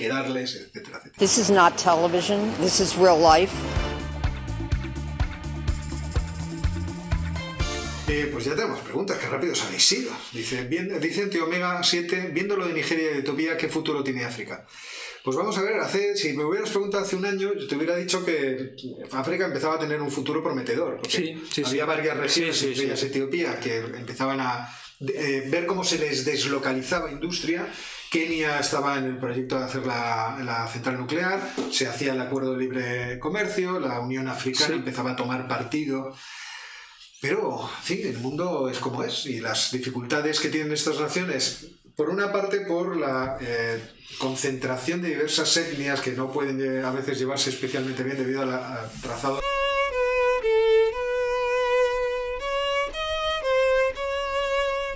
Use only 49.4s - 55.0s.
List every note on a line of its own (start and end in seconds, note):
49.40 49.90 C#5
49.91 50.41 B4
50.41 50.92 A4
50.92 52.39 B4
52.39 52.89 C#5
52.93 53.42 D#5
53.42 53.92 C5
53.95 54.95 C#5